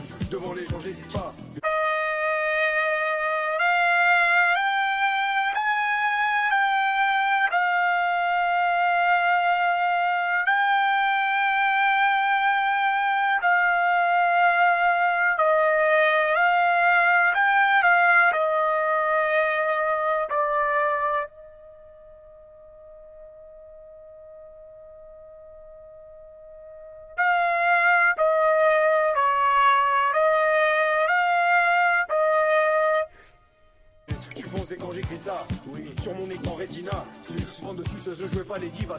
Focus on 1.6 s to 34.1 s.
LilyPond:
\new Staff \with { instrumentName = "trumpet" } { \time 4/4 \tempo 4 = 61 dis''2 f''4 g''4 | gis''4 g''4 f''2~ | f''4 g''2. | f''2 dis''4 f''4 |
g''8 f''8 dis''2 d''4 | dis''1~ | dis''2 f''4 dis''4 | cis''4 dis''4 f''4 dis''4 | }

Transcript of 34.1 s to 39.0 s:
Je suis foncé quand j'écris ça. Sur mon écran Retina. En dessus, ce je jouais pas les divas.